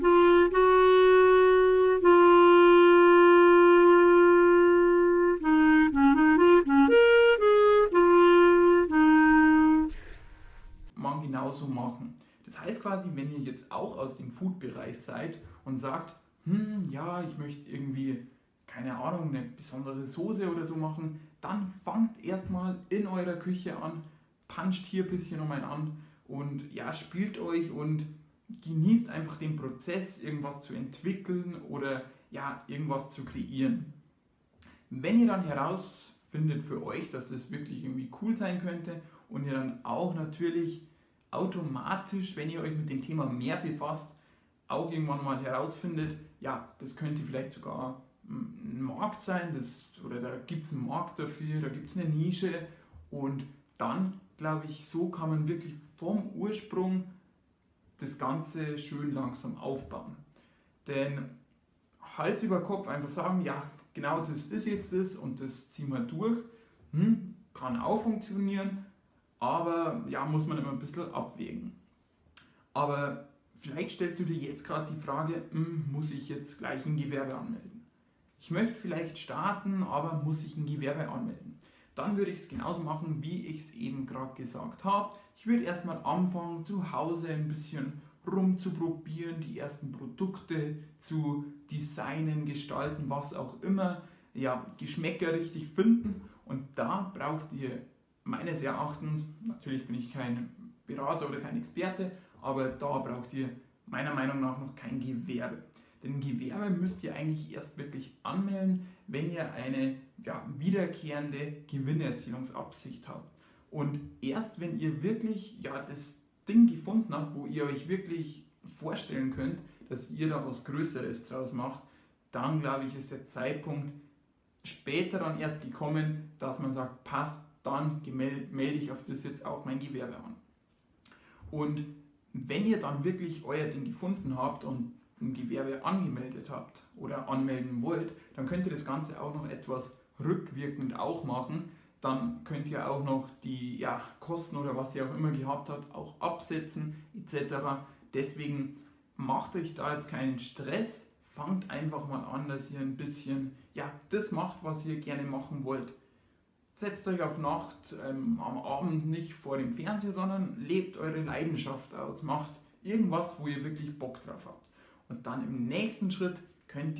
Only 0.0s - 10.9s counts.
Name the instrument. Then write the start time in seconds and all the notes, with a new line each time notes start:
clarinet
0.00 F4
0.50 F#4
2.01 F4
5.40 D#4
5.91 C#4
6.14 D#4
6.37 F4
6.65 C#4
6.88 A#4
7.38 G#4
7.91 F4
8.87 D#4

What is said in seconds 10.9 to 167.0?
man genauso machen. Das heißt quasi, wenn ihr jetzt auch aus dem Food-Bereich seid und sagt, hm, ja, ich möchte irgendwie, keine Ahnung, eine besondere Soße oder so machen, dann fangt erstmal in eurer Küche an, puncht hier ein bisschen um ein an und ja, spielt euch und genießt einfach den Prozess, irgendwas zu entwickeln oder ja, irgendwas zu kreieren. Wenn ihr dann herausfindet für euch, dass das wirklich irgendwie cool sein könnte und ihr dann auch natürlich automatisch, wenn ihr euch mit dem Thema mehr befasst, auch irgendwann mal herausfindet, ja, das könnte vielleicht sogar ein Markt sein, das, oder da gibt es einen Markt dafür, da gibt es eine Nische und dann, glaube ich, so kann man wirklich vom Ursprung das Ganze schön langsam aufbauen. Denn Hals über Kopf einfach sagen, ja, genau das ist jetzt das und das ziehen wir durch, hm, kann auch funktionieren, aber ja, muss man immer ein bisschen abwägen. Aber vielleicht stellst du dir jetzt gerade die Frage, hm, muss ich jetzt gleich ein Gewerbe anmelden? Ich möchte vielleicht starten, aber muss ich ein Gewerbe anmelden? Dann würde ich es genauso machen, wie ich es eben gerade gesagt habe. Ich würde erstmal anfangen, zu Hause ein bisschen rumzuprobieren, die ersten Produkte zu designen, gestalten, was auch immer. Ja, Geschmäcker richtig finden und da braucht ihr meines Erachtens, natürlich bin ich kein Berater oder kein Experte, aber da braucht ihr meiner Meinung nach noch kein Gewerbe. Denn Gewerbe müsst ihr eigentlich erst wirklich anmelden, wenn ihr eine ja, wiederkehrende Gewinnerzielungsabsicht habt. Und erst wenn ihr wirklich ja, das Ding gefunden habt, wo ihr euch wirklich vorstellen könnt, dass ihr da was Größeres draus macht, dann glaube ich, ist der Zeitpunkt später dann erst gekommen, dass man sagt, passt, dann melde ich auf das jetzt auch mein Gewerbe an. Und wenn ihr dann wirklich euer Ding gefunden habt und Gewerbe angemeldet habt oder anmelden wollt, dann könnt ihr das Ganze auch noch etwas rückwirkend auch machen. Dann könnt ihr auch noch die ja, Kosten oder was ihr auch immer gehabt habt, auch absetzen etc. Deswegen macht euch da jetzt keinen Stress, fangt einfach mal an, dass ihr ein bisschen ja, das macht, was ihr gerne machen wollt. Setzt euch auf Nacht ähm, am Abend nicht vor dem Fernseher, sondern lebt eure Leidenschaft aus. Macht irgendwas, wo ihr wirklich Bock drauf habt. Und dann im nächsten Schritt könnt